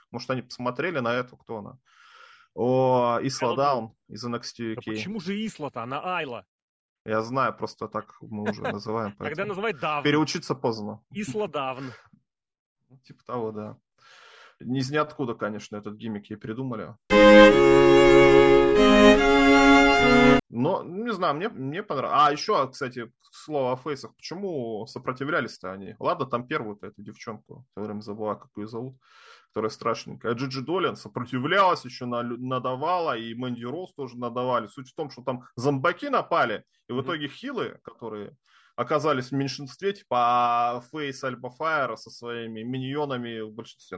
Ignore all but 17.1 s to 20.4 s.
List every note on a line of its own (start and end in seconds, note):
17.10 17.50 G#3
17.10 17.52 D#4
17.10 20.39 G#4
17.10 17.50 C5
17.50 18.74 C#3
17.50 18.75 F4
17.50 18.74 C#5
18.75 19.14 G#3
18.75 19.14 C4
18.75 19.17 D#5
19.14 19.97 C#4
19.14 20.39 F5
19.99 20.39 C#3
19.99 20.39 B3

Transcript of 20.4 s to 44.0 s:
Но, не знаю, мне, мне понравилось. А, еще, кстати, слово о фейсах. Почему сопротивлялись-то они? Ладно, там первую-то эту девчонку, все время забыла, как ее зовут, которая страшненькая. А Джиджи Долин сопротивлялась, еще надавала, и Мэнди Роуз тоже надавали. Суть в том, что там зомбаки напали, и в итоге хилы, которые оказались в меньшинстве, типа Фейс Альба Фаера со своими миньонами в большинстве.